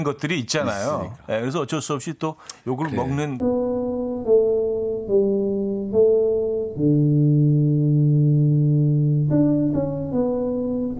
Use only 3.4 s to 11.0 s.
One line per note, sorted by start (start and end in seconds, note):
3.40 4.25 B3
4.25 5.07 A3
5.07 5.92 G3
5.92 6.76 A3
6.76 9.29 D3
9.30 9.72 D4
9.73 10.12 C#4
10.12 10.96 B3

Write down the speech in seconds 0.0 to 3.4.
것들이 있잖아요. 예, 그래서 어쩔 수 없이 또 요걸 그래. 먹는